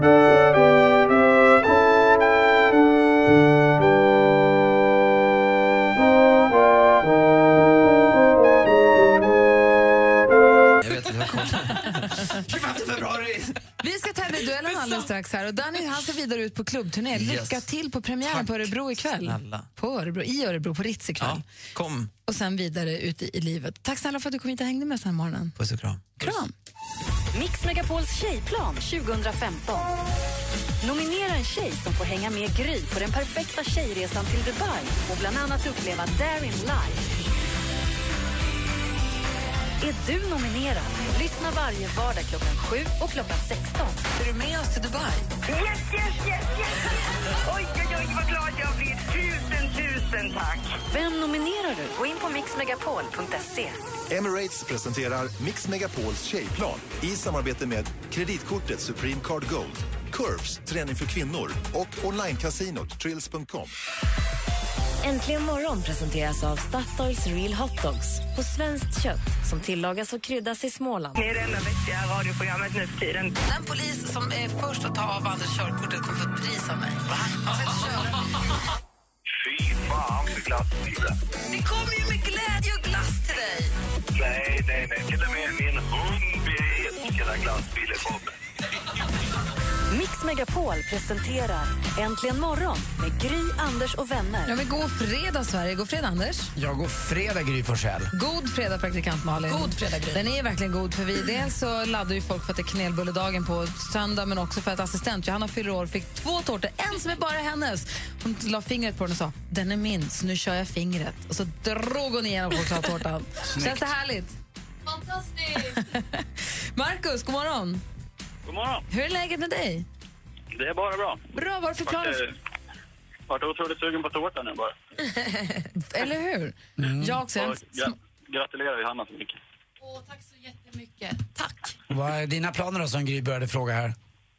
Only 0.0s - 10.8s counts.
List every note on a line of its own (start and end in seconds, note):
0.00 0.27 D4
0.00 0.53 A4
0.00 1.10 D5
0.00 0.53 F#5
0.30 0.55 C#4
0.53 1.08 B3
0.53 1.61 G4
0.53 1.07 G5
1.08 1.62 C4
1.08 1.61 C5
1.08 1.63 E5
1.61 2.70 C#4
1.61 2.73 E4
1.61 3.78 A4
1.61 2.17 A5
2.19 2.72 G5
2.70 3.24 D4
2.70 5.96 D4
2.70 3.80 F#5
3.27 3.78 D3
3.78 5.94 G3
3.78 5.95 B4
3.78 8.40 G5
5.95 6.50 C4
5.95 6.50 D#4
5.95 6.49 C5
6.50 7.02 A#3
6.50 7.04 F4
6.50 7.03 D5
7.02 7.56 D#3
7.02 10.28 D#4
7.02 8.11 A#4
7.57 7.84 D#4
7.84 8.11 D4
8.12 8.36 C4
8.12 8.65 C5
8.36 8.63 A#3
8.36 8.66 G#5
8.65 8.92 G#3
8.65 9.19 C#5
8.65 9.20 A#5
8.95 9.20 G3
9.20 10.28 G#3
9.20 10.82 C5
9.20 10.29 G#5
10.28 10.82 A3
10.28 10.82 C4
10.28 10.82 F5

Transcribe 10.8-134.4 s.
Jag vet att du har koll. 25 februari! Vi ska tävla i duellen alldeles strax här och Danny han ska vidare ut på klubbturné. Lycka Yes. till på premiären Tack. på Örebro ikväll. Snälla. På Örebro, I Örebro, på Ritz ikväll. Ja, kom. Och sen vidare ut i, i livet. Tack snälla för att du kom hit och hängde med oss den här morgonen. Puss och kram. Kram! Mix Megapols tjejplan 2015. Nominera en tjej som får hänga med Gry på den perfekta tjejresan till Dubai och bland annat uppleva Darin live. Är du nominerad? Lyssna varje vardag klockan 7 och klockan 16. Är du med oss till Dubai? Yes, yes, yes, yes! Oj, oj, oj, vad glad jag blir. Tusen, tusen tack! Vem nominerar du? Gå in på mixmegapol.se. Emirates presenterar Mix Megapols tjejplan i samarbete med kreditkortet Supreme Card Gold, Curves, träning för kvinnor och onlinekasinot Trills.com. Äntligen morgon presenteras av Statoils Real Hot Dogs på svenskt kött som tillagas och kryddas i Småland. Ni är det enda vettiga radioprogrammet nu för tiden. Den polis som är först att ta av Anders körkortet kommer få ett pris av mig. Fy fan för glassbilen. Det kommer ju med glädje och glass till dig. Nej, nej, nej. Till och med min hund älskar glassbilen kommer. Mix Megapol presenterar Äntligen morgon med Gry, Anders och vänner. Ja, men god fredag, Sverige. God fredag, Anders. Jag går fredag, Gry Forssell. God fredag, praktikant Malin. God fredag, Gry. Den är verkligen god. för vi Dels så laddar ju folk för att det är knelbulledagen på söndag men också för att assistent Johanna fyller år fick två tårtor, en som är bara hennes. Hon la fingret på den och sa den är min, så nu kör jag fingret. Och så drog hon igenom chokladtårtan. Känns det härligt? Fantastiskt! Markus, god morgon. God morgon. Hur är läget med dig? Det är bara bra. Bra, vad förklarar Vart, eh, Vart otroligt sugen på tårta nu bara. Eller hur? Jag också. Och gra- gratulerar vi Hanna så mycket. Åh, tack så jättemycket. Tack. Vad är dina planer då, som Gry började fråga här?